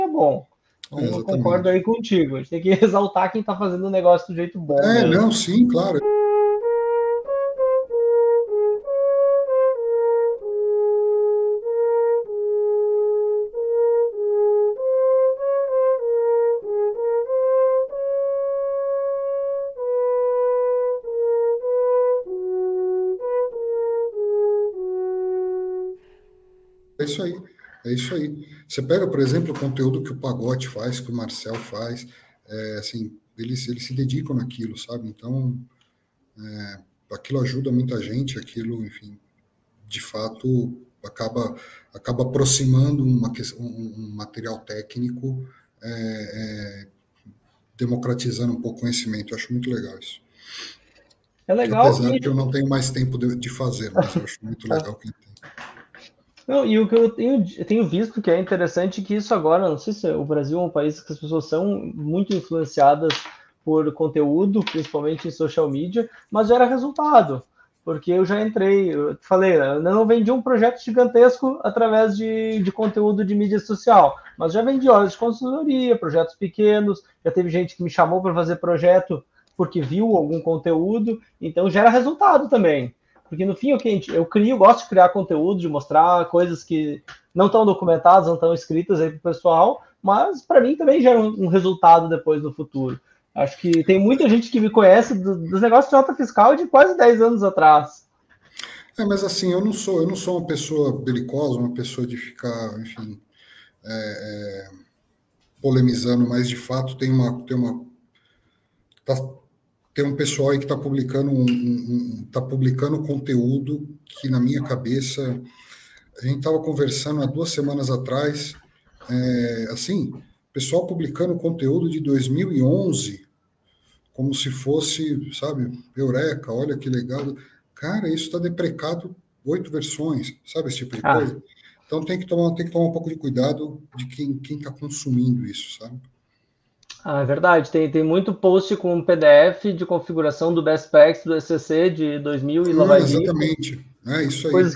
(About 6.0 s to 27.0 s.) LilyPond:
\new Staff \with { instrumentName = "horn" } { \time 4/4 \tempo 4 = 96 gis'4 ais'4 cis''8 c''8 ais'4 | gis'8 cis''4 c''8 ais'4 gis'4~ | gis'4 ais'4 gis'2 | ais'4 gis'4 c''4 cis''8 c''8 |
ais'4 gis'8 ais'8 c''4 cis''4~ | cis''2 b'2 | ais'4 b'4 fis'4. b'8 | ais'4 gis'4 fis'2 | }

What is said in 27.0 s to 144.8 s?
é isso aí. É isso aí. Você pega, por exemplo, o conteúdo que o Pagote faz, que o Marcel faz, é, assim, eles, eles se dedicam naquilo, sabe? Então, é, aquilo ajuda muita gente, aquilo, enfim, de fato, acaba, acaba aproximando uma, um, um material técnico, é, é, democratizando um pouco o conhecimento. Eu acho muito legal isso. É legal. Apesar e... que eu não tenho mais tempo de, de fazer, mas eu acho muito legal quem tem. Não, e o que eu tenho, eu tenho visto que é interessante que isso agora, não sei se o Brasil é um país que as pessoas são muito influenciadas por conteúdo, principalmente em social media, mas gera resultado. Porque eu já entrei, eu falei, eu não vendi um projeto gigantesco através de, de conteúdo de mídia social, mas já vendi horas de consultoria, projetos pequenos, já teve gente que me chamou para fazer projeto porque viu algum conteúdo, então gera resultado também. Porque no fim, que eu crio, gosto de criar conteúdo, de mostrar coisas que não estão documentadas, não estão escritas aí para o pessoal, mas para mim também gera um, um resultado depois no futuro. Acho que tem muita gente que me conhece do, dos negócios de nota fiscal de quase 10 anos atrás. É, mas assim, eu não sou, eu não sou uma pessoa belicosa, uma pessoa de ficar, enfim, é, é, polemizando, mas de fato tem uma, tem uma tá, tem um pessoal aí que está publicando um, um, tá publicando conteúdo que na minha cabeça a gente estava conversando há duas semanas atrás, é, assim, pessoal publicando conteúdo de 2011 como se fosse, sabe, Eureka, olha que legal. Cara, isso está deprecado oito versões, sabe esse tipo de ah. coisa? Então tem que tomar, tem que tomar um pouco de cuidado de quem está consumindo isso, sabe? Ah, é verdade. Tem, tem muito post com PDF de configuração do Best Packs do ECC de 2000 e lá Exatamente. É isso aí. Coisas